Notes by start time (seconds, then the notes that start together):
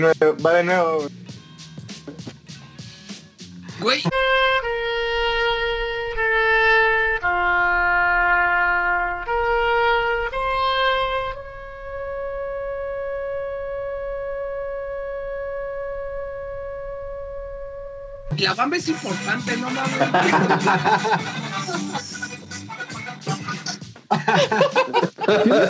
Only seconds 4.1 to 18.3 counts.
4.11 C5
4.62 A#4
6.15 A4
7.22 F4
9.26 A#4
10.32 C5
11.34 C#5